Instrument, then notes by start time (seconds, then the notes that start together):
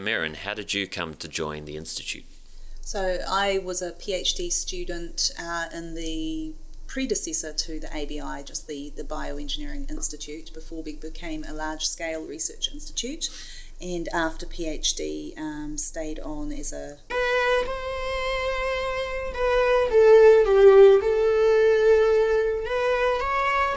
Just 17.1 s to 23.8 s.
viola
17.10 B4
17.66 C5
19.33 B4
19.90 A4
20.45 G4
21.01 A4
22.65 B4
23.20 C#5